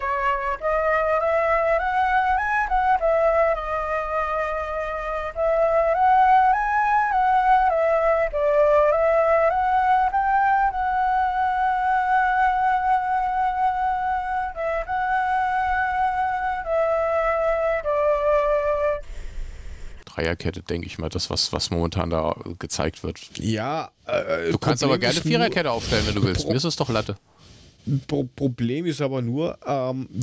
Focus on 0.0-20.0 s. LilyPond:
\new Staff \with { instrumentName = "flute" } { \time 4/4 \tempo 4 = 101 cis''4 dis''4 e''4 fis''4 | gis''8 fis''8 e''4 dis''2~ | dis''4 e''4 fis''4 gis''4 | fis''4 e''4 d''4 e''4 |
fis''4 g''4 fis''2~ | fis''1~ | fis''8 e''8 fis''2. | e''2 d''2 | }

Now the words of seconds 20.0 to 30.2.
Dreierkette, denke ich mal, das, was, was momentan da gezeigt wird. Ja, äh, Du kannst Problem aber gerne Viererkette aufstellen, wenn du willst. Pro- Mir ist es doch Latte. Pro Problem ist aber nur, ähm,